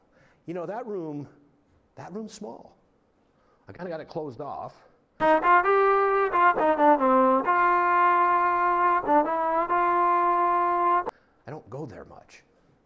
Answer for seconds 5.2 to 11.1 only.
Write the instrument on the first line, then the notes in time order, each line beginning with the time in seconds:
trombone
5.20 D#4
5.43 F4
5.64 G4
6.32 F4
6.59 D#4
6.77 D4
6.99 C4
7.45 F4
9.06 D4
9.25 E4
9.69 F4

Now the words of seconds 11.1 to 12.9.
I don't go there much.